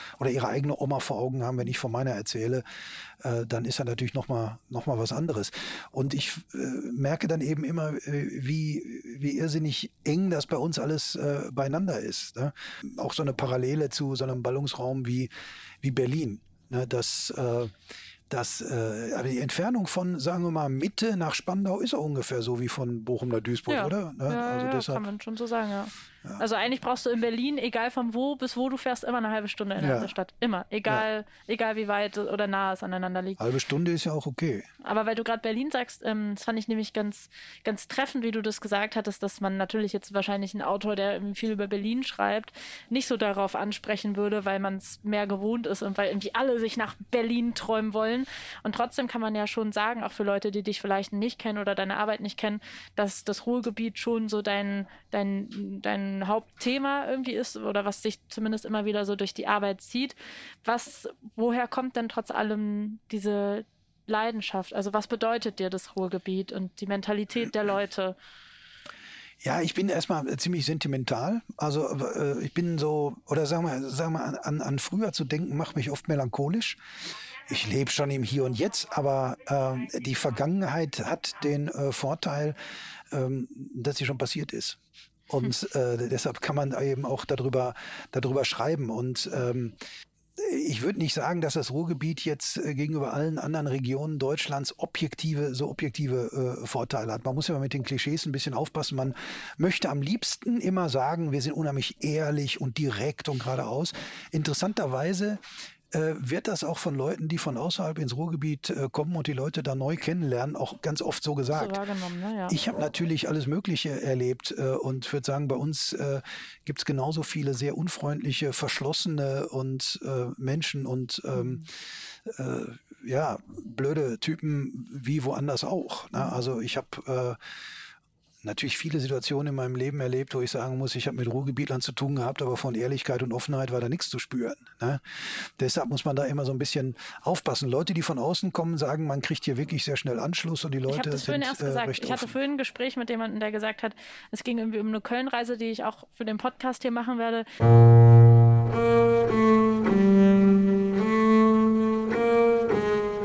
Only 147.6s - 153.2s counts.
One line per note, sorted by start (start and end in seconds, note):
147.60 148.72 A#2
148.72 149.29 A#3
149.29 149.86 A3
149.87 151.00 G3
151.00 152.13 A3
152.13 152.70 A#3
152.72 153.24 G#3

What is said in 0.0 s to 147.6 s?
oder ihre eigene Oma vor Augen haben, wenn ich von meiner erzähle, äh, dann ist er natürlich nochmal noch mal was anderes. Und ich äh, merke dann eben immer, äh, wie, wie irrsinnig eng das bei uns alles äh, beieinander ist. Ne? Auch so eine Parallele zu so einem Ballungsraum wie, wie Berlin. Ne? Das äh, das, äh, aber die Entfernung von, sagen wir mal, Mitte nach Spandau ist auch ungefähr so wie von Bochum nach Duisburg, ja. oder? Ne? Ja, also ja, deshalb, kann man schon so sagen, ja. Ja. Also eigentlich brauchst du in Berlin, egal von wo bis wo du fährst, immer eine halbe Stunde in ja. der Stadt. Immer. Egal, ja. egal wie weit oder nah es aneinander liegt. Halbe Stunde ist ja auch okay. Aber weil du gerade Berlin sagst, ähm, das fand ich nämlich ganz, ganz treffend, wie du das gesagt hattest, dass man natürlich jetzt wahrscheinlich einen Autor, der viel über Berlin schreibt, nicht so darauf ansprechen würde, weil man es mehr gewohnt ist und weil irgendwie alle sich nach Berlin träumen wollen. Und trotzdem kann man ja schon sagen, auch für Leute, die dich vielleicht nicht kennen oder deine Arbeit nicht kennen, dass das Ruhrgebiet schon so dein, dein, dein Hauptthema irgendwie ist oder was sich zumindest immer wieder so durch die Arbeit zieht. Was, woher kommt denn trotz allem diese Leidenschaft? Also was bedeutet dir das Ruhrgebiet und die Mentalität der Leute? Ja, ich bin erstmal ziemlich sentimental. Also äh, ich bin so, oder sagen wir, sagen wir an, an früher zu denken, macht mich oft melancholisch. Ich lebe schon im Hier und Jetzt, aber äh, die Vergangenheit hat den äh, Vorteil, ähm, dass sie schon passiert ist. Und äh, deshalb kann man eben auch darüber, darüber schreiben. Und ähm, ich würde nicht sagen, dass das Ruhrgebiet jetzt äh, gegenüber allen anderen Regionen Deutschlands objektive, so objektive äh, Vorteile hat. Man muss ja mit den Klischees ein bisschen aufpassen. Man möchte am liebsten immer sagen, wir sind unheimlich ehrlich und direkt und geradeaus. Interessanterweise äh, wird das auch von Leuten, die von außerhalb ins Ruhrgebiet äh, kommen und die Leute da neu kennenlernen, auch ganz oft so gesagt. So ne? ja. Ich habe natürlich alles Mögliche erlebt äh, und würde sagen, bei uns äh, gibt es genauso viele sehr unfreundliche, verschlossene und äh, Menschen und ähm, äh, ja, blöde Typen wie woanders auch. Ne? Also ich habe äh, natürlich viele Situationen in meinem Leben erlebt, wo ich sagen muss, ich habe mit Ruhrgebietlern zu tun gehabt, aber von Ehrlichkeit und Offenheit war da nichts zu spüren. Ne? Deshalb muss man da immer so ein bisschen aufpassen. Leute, die von außen kommen, sagen, man kriegt hier wirklich sehr schnell Anschluss und die Leute ich das sind erst gesagt. Äh, ich hatte vorhin ein Gespräch mit jemandem, der gesagt hat, es ging irgendwie um eine Köln-Reise, die ich auch für den Podcast hier machen werde.